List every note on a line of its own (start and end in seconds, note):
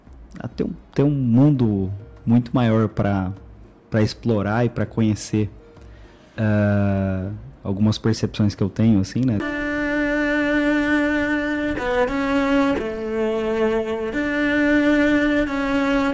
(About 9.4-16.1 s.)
9.40 11.76 D4
11.78 12.08 B3
12.08 12.75 C#4
12.78 14.13 A3
14.13 15.47 D4
15.47 16.14 C#4